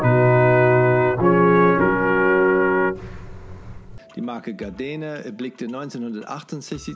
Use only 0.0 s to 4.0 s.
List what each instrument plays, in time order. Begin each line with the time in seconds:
0.00 tuba B2, trombone D#4, horn F#4, trumpet B4
1.19 tuba F3, trombone C#4, horn G#4, trumpet C#5
1.79 tuba F#3, horn F#4, trumpet A#4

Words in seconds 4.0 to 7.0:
die Marke Gardena erblickte 1968